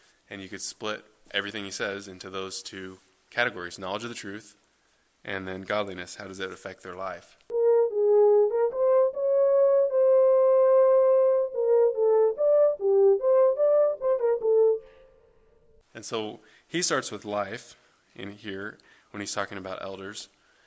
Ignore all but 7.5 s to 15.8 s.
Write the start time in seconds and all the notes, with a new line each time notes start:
7.50 A#4
7.90 G#4
8.50 A#4
8.72 C5
9.13 C#5
9.90 C5
11.54 A#4
11.94 A4
12.37 D5
12.79 G4
13.19 C5
13.56 D5
14.00 C5
14.19 A#4
14.41 A4